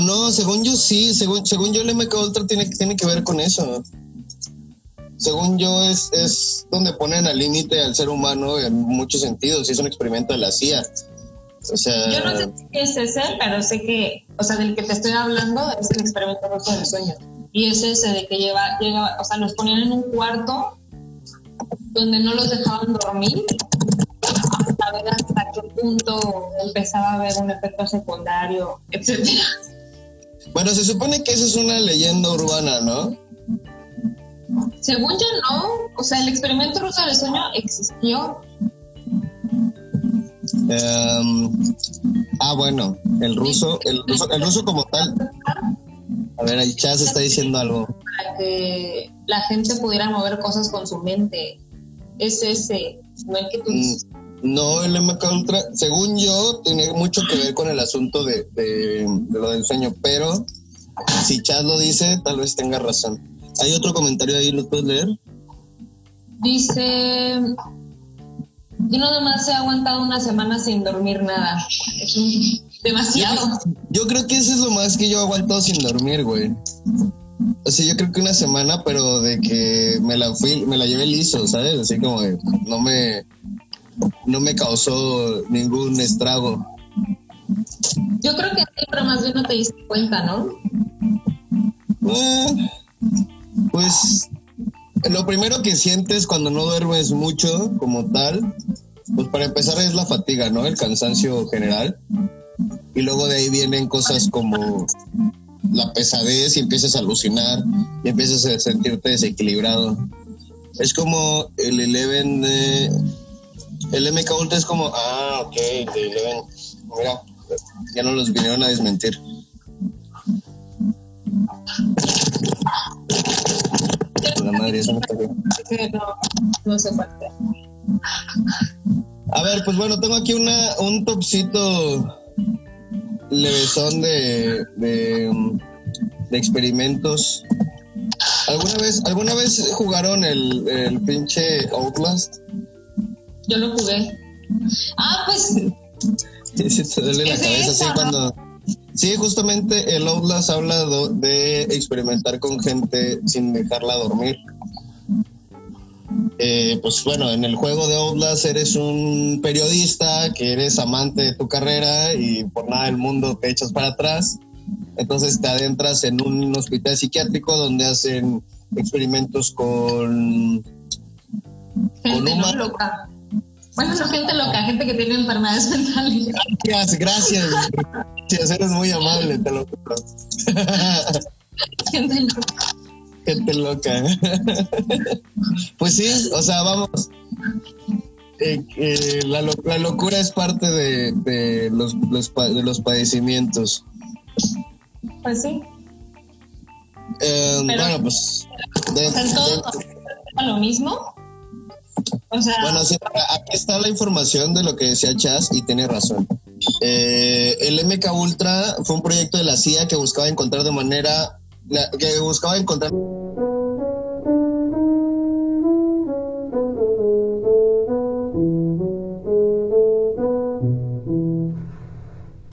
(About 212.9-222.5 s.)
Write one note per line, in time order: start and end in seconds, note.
212.90 213.35 F#3
213.36 213.77 B3
213.77 214.23 C#4
214.25 214.70 D4
214.72 215.62 D#4
215.62 216.05 E4
216.05 216.51 C#4
216.52 216.75 B3
216.76 216.97 A3
216.97 217.42 G#3
217.43 217.87 A3
217.87 218.32 B3
218.33 218.78 E3
218.78 219.23 F#3
219.25 219.70 G#3
219.70 220.15 A3
220.17 220.60 B3
220.60 221.06 B2
221.06 221.51 E3